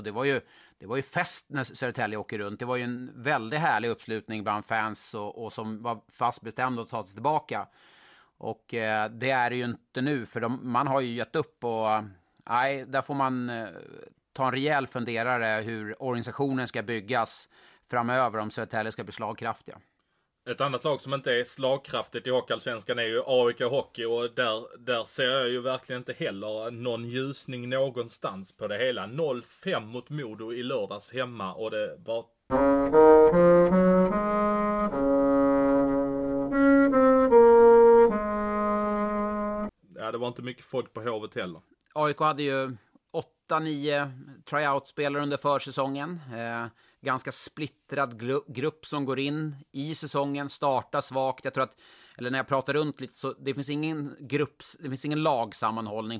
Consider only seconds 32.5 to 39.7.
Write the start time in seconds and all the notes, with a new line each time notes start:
32.50 C#3
32.91 D#3
33.31 F3
33.70 F#3
34.09 G#3
34.90 C#3
36.50 C#4
36.90 C4
37.29 A#3
38.09 G#3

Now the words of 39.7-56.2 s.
ja, det var inte mycket folk på Hovet heller. AIK hade ju 8-9 tryout-spelare under försäsongen. Eh, ganska splittrad grupp som går in i säsongen, startar svagt. Jag tror att, eller när jag pratar runt lite, så det finns ingen grupps, det finns ingen lagsammanhållning